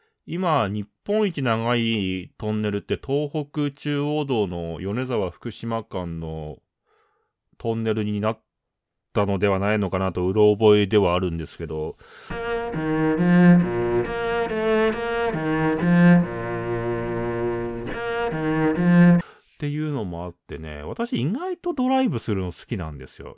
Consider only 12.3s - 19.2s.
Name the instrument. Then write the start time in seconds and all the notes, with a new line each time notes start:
cello
12.30 A#3
12.74 D#3
13.18 F3
13.63 A#2
14.05 A#3
14.49 A3
14.93 A#3
15.33 D#3
15.81 F3
16.22 A#2
17.93 A#3
18.31 D#3
18.76 F3